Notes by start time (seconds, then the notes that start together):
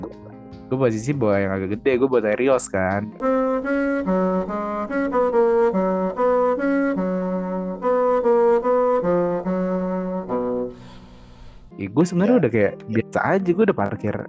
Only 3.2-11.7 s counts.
3.20 C4
3.63 C#4
4.05 F#3
4.47 G#3
4.88 C#4
5.11 B3
5.31 A#3
5.72 F#3
6.15 B3
6.56 C#4
6.95 F#3
7.81 B3
8.22 A#3
8.61 B3
9.01 F3
9.44 F#3
10.27 B2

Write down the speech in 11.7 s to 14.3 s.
Ya, gue sebenarnya Ya. udah kayak biasa aja, gue udah parkir